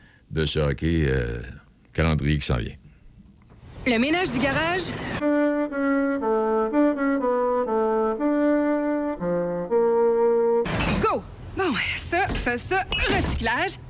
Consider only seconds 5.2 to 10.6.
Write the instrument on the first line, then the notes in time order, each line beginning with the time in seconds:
bassoon
5.20 D4
5.70 C#4
6.20 A3
6.71 D4
6.95 C#4
7.19 B3
7.65 A3
8.18 D4
9.19 F3
9.68 A#3